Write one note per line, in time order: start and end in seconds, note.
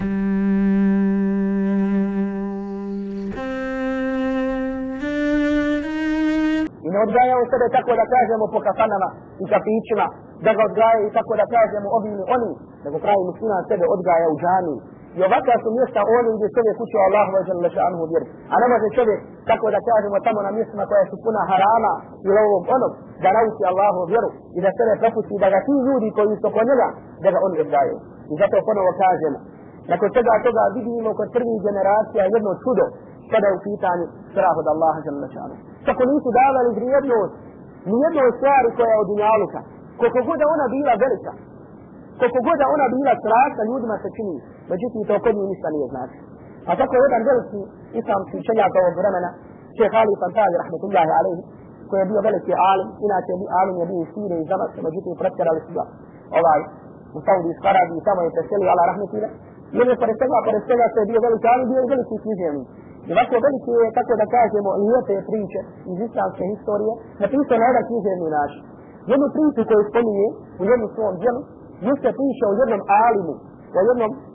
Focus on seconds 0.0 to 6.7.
0.00 3.31 G3
3.35 5.00 C4
5.00 5.82 D4
5.82 6.66 D#4